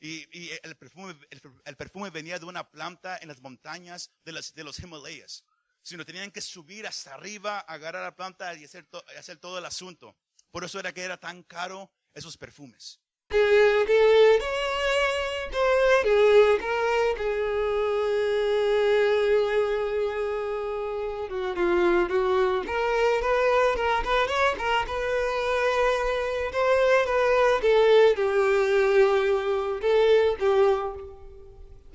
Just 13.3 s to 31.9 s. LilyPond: \new Staff \with { instrumentName = "violin" } { \time 4/4 \tempo 4 = 109 gis'4 a'4 cis''2 | c''4 gis'4 ais'4 gis'4~ | gis'1~ | gis'2~ gis'8 fis'8 f'4 |
fis'4 ais'4 b'4 ais'8 b'8 | cis''8 ais'8 b'2. | c''4 b'4 a'4 g'4~ | g'2 a'4 g'4 | }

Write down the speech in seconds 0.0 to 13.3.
Y, y el, perfume, el, perfume venía de una planta en las montañas de, las, de los Himalayas. Sino tenían que subir hasta arriba, agarrar la planta y hacer todo el asunto. Por eso era que era tan caro esos perfumes.